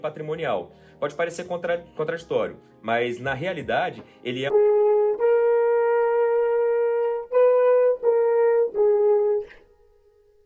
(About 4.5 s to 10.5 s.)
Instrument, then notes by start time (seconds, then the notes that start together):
horn
4.50 G#4
5.19 A#4
7.30 B4
8.03 A#4
8.74 G#4